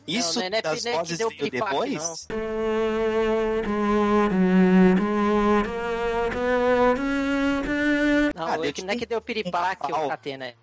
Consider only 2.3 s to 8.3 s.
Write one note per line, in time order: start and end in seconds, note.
2.30 3.63 A3
3.65 4.30 G#3
4.30 4.97 F#3
4.98 5.65 G#3
5.65 6.31 A#3
6.33 6.96 B3
6.96 7.63 C#4
7.66 8.32 D4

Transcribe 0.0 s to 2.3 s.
Isso não, não é, das não é que vozes deu veio depois?